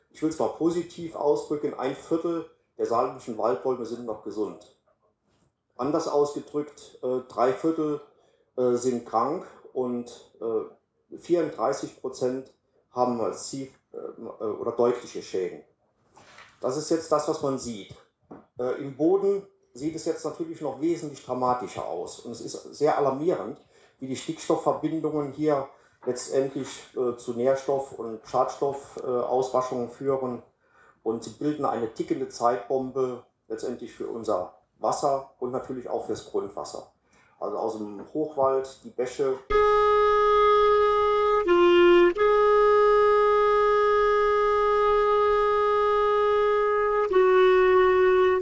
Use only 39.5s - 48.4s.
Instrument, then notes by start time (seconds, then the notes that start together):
clarinet
39.50 G#4
41.45 F4
42.15 G#4
47.10 F#4